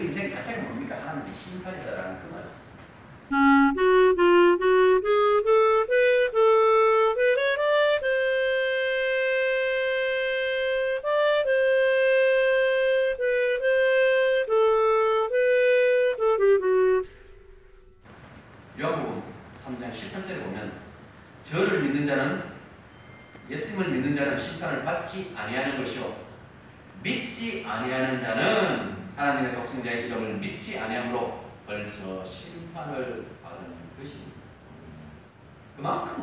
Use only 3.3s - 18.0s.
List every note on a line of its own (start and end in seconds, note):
3.30 3.73 C#4
3.74 4.15 F#4
4.15 4.58 F4
4.58 5.00 F#4
5.01 5.43 G#4
5.43 5.86 A4
5.87 6.30 B4
6.32 7.16 A4
7.16 7.36 B4
7.36 7.57 C#5
7.57 8.00 D5
8.01 11.01 C5
11.03 11.44 D5
11.44 13.16 C5
13.17 13.60 B4
13.60 14.45 C5
14.47 15.30 A4
15.30 16.15 B4
16.18 16.38 A4
16.38 16.59 G4
16.59 17.02 F#4